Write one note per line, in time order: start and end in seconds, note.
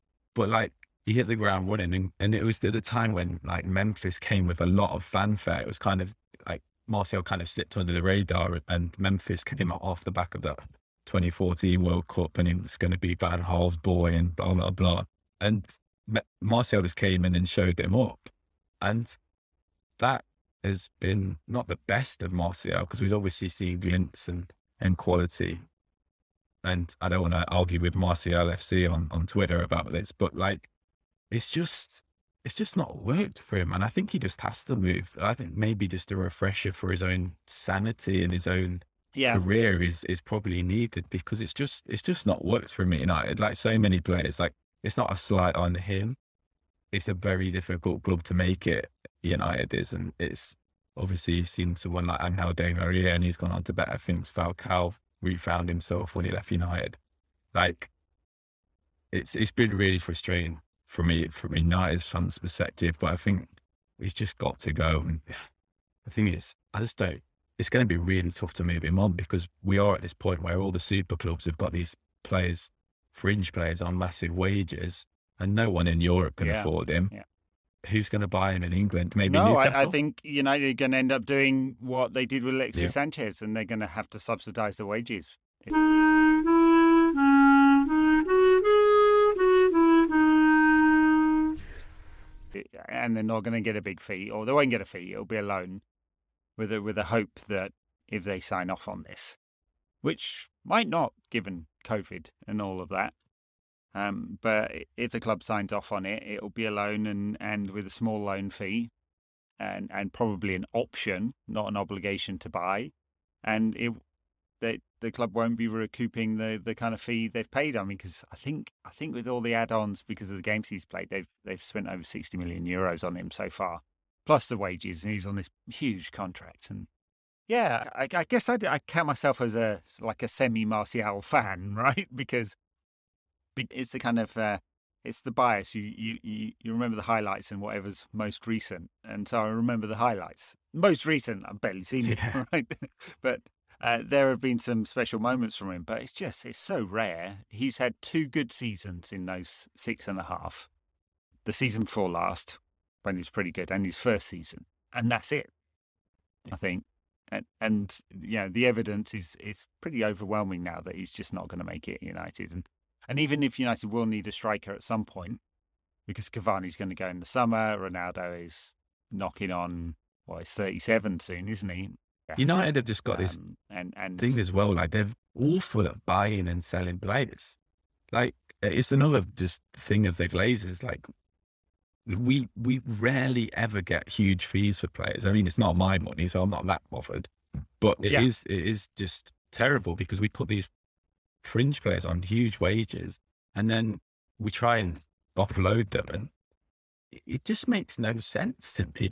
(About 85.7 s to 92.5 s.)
85.70 86.42 D#4
86.42 87.12 E4
87.12 87.85 C#4
87.85 88.22 D#4
88.25 88.61 F#4
88.61 89.34 G#4
89.35 89.70 F#4
89.70 90.06 E4
90.07 91.54 D#4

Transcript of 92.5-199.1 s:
and they're not going to get a big fee, or they won't get a fee. It'll be a loan, with a with a hope that if they sign off on this, which might not, given COVID and all of that. Um, but if the club signs off on it, it'll be a loan and, and with a small loan fee, and and probably an option, not an obligation to buy, and it the the club won't be recouping the, the kind of fee they've paid. I mean, because I think I think with all the add-ons because of the games he's played, they've they've spent over sixty million euros on him so far, plus the wages, and he's on this huge contract. And yeah, I, I guess I, I count myself as a like a semi Martial fan, right? Because it's the kind of uh, it's the bias. You, you you you remember the highlights and whatever's most recent, and so I remember the highlights. Most recent, I've barely seen it, Yeah. right? but uh, there have been some special moments from him, but it's just it's so rare. He's had two good seasons in those six and a half. The season before last, when he was pretty good, and his first season, and that's it. I think, and and you know the evidence is is pretty overwhelming now that he's just not going to make it at United, and and even if United will need a striker at some point, because Cavani's going to go in the summer, Ronaldo is knocking on well, he's thirty seven soon, isn't he? United have just got this Um, and and thing as well. Like they're awful at buying and selling players. Like it's another just thing of the Glazers. Like we we rarely ever get huge fees for players. I mean, it's not my money, so I'm not that bothered. But it is Yeah. it is just terrible because we put these fringe players on huge wages, and then we try and offload them, and it- just makes no sense to me.